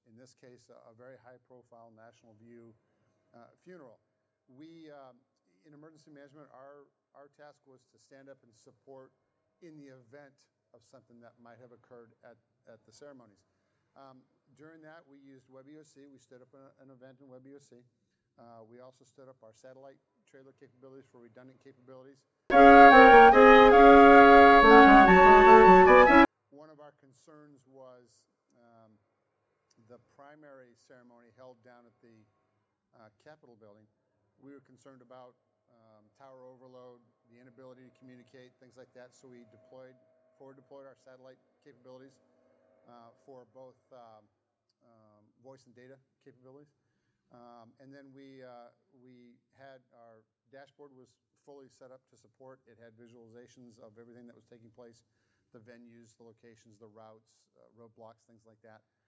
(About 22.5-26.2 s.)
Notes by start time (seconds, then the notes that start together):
22.50 C#4 G#4 C#5 F5
22.90 C4 A#4 G5
23.10 A#3
23.31 C4 G#4 D#5 G#5
23.71 C#4 C#5 F5
24.61 A3 C#4
24.68 F#5
24.86 G#3
25.03 F#3 F#4 A5
25.24 G#3
25.45 A3
25.65 F#3
25.85 B3 D5 G#5
26.05 C#4 E4 E5